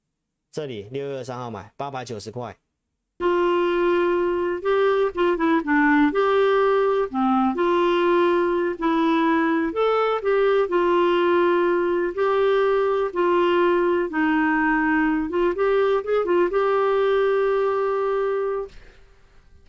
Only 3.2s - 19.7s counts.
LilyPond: \new Staff \with { instrumentName = "clarinet" } { \time 4/4 \tempo 4 = 124 f'2. g'4 | f'8 e'8 d'4 g'2 | c'4 f'2~ f'8 e'8~ | e'4. a'4 g'4 f'8~ |
f'2~ f'8 g'4.~ | g'8 f'2 dis'4.~ | dis'4 f'8 g'4 gis'8 f'8 g'8~ | g'1 | }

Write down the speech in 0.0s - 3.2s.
这里六月二三号买八百九十块，